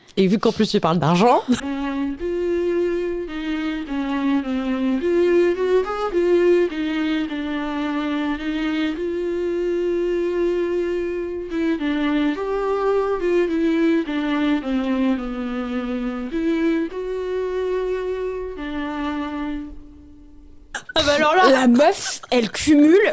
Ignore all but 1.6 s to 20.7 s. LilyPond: \new Staff \with { instrumentName = "viola" } { \time 4/4 \tempo 4 = 106 cis'4 f'2 dis'4 | cis'4 c'4 f'4 fis'8 gis'8 | f'4 dis'4 d'2 | dis'4 f'2.~ |
f'4. e'8 d'4 g'4~ | g'8 f'8 e'4 d'4 c'4 | b2 e'4 fis'4~ | fis'2 d'2 | }